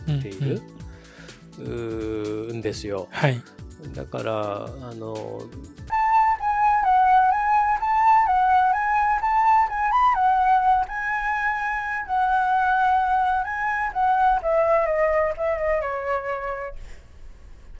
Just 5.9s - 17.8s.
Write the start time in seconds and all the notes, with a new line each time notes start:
5.90 A5
6.39 G#5
6.83 F#5
7.31 G#5
7.80 A5
8.26 F#5
8.72 G#5
9.21 A5
9.69 G#5
9.91 B5
10.14 F#5
10.88 G#5
12.05 F#5
13.44 G#5
13.93 F#5
14.42 E5
14.85 D#5
15.37 E5
15.57 D#5
15.81 C#5